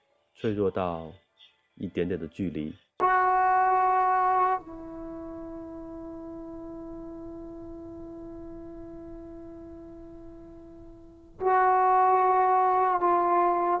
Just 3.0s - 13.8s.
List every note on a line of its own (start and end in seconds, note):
3.00 4.59 F#4
4.59 11.39 E4
11.40 13.00 F#4
13.00 13.80 F4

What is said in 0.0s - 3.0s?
脆弱到一点点的距离